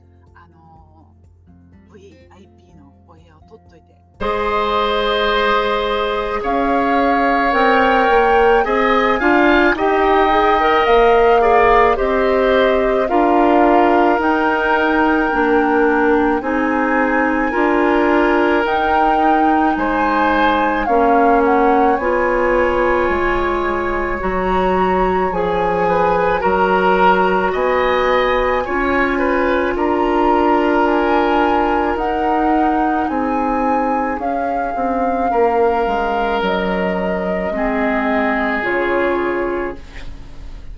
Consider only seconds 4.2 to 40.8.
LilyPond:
<<
  \new Staff \with { instrumentName = "flute" } { \time 4/4 \tempo 4 = 54 dis''2 f''4 g''4 | gis''4 g''4 f''4 dis''4 | f''4 g''2 gis''4~ | gis''4 g''4 gis''4 f''8 fis''8 |
gis''2 ais''4 gis''4 | ais''4 gis''2 ais''4 | gis''4 fis''4 gis''4 f''4~ | f''4 dis''2 cis''4 | }
  \new Staff \with { instrumentName = "oboe" } { \time 4/4 c''2 cis''2 | dis''8 f''8 dis''4. d''8 c''4 | ais'2. gis'4 | ais'2 c''4 cis''4~ |
cis''2.~ cis''8 b'8 | ais'4 dis''4 cis''8 b'8 ais'4~ | ais'2 gis'2 | ais'2 gis'2 | }
  \new Staff \with { instrumentName = "clarinet" } { \time 4/4 gis'2. ais'4 | gis'8 f'8 g'8 gis'16 ais'8. gis'8 g'4 | f'4 dis'4 d'4 dis'4 | f'4 dis'2 cis'4 |
f'2 fis'4 gis'4 | fis'2 f'2~ | f'4 dis'2 cis'4~ | cis'2 c'4 f'4 | }
  \new Staff \with { instrumentName = "bassoon" } { \time 4/4 gis2 cis'4 c'8 ais8 | c'8 d'8 dis'4 ais4 c'4 | d'4 dis'4 ais4 c'4 | d'4 dis'4 gis4 ais4 |
b4 gis4 fis4 f4 | fis4 b4 cis'4 d'4~ | d'4 dis'4 c'4 cis'8 c'8 | ais8 gis8 fis4 gis4 cis4 | }
>>